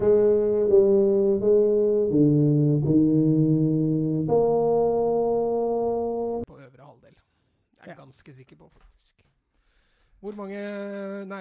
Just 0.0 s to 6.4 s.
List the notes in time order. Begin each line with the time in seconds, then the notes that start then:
0.00 G#3
0.69 G3
1.40 G#3
2.10 D3
2.84 D#3
4.28 A#3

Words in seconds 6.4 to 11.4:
på øvre halvdel. Jeg er Ja. ganske sikker på, faktisk. Hvor mange Nei,